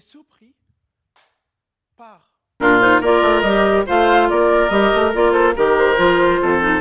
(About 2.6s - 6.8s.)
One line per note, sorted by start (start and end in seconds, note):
2.60 3.01 A#2
2.60 2.81 D4
2.60 3.01 F4
2.60 2.79 A#4
2.80 3.02 D#4
2.80 3.01 C5
3.01 3.21 A#3
3.01 3.45 F4
3.01 3.85 A#4
3.01 3.41 D5
3.21 3.42 A3
3.41 3.84 G3
3.41 3.86 G4
3.41 3.83 D#5
3.86 4.31 A3
3.86 4.70 F4
3.86 4.28 C5
3.86 4.29 F5
4.29 4.70 A#3
4.29 5.32 A#4
4.29 4.69 D5
4.69 4.91 G3
4.69 5.12 G4
4.69 5.11 D#5
4.94 5.13 A3
5.13 5.56 A#3
5.13 5.55 F4
5.13 5.31 D5
5.31 5.53 A4
5.31 5.53 C5
5.55 5.97 D#3
5.55 5.96 G4
5.55 5.77 A#4
5.55 6.40 A#4
5.77 6.81 C5
5.96 6.40 F3
5.96 6.59 F4
6.41 6.81 F2
6.41 6.81 A4
6.60 6.81 D#4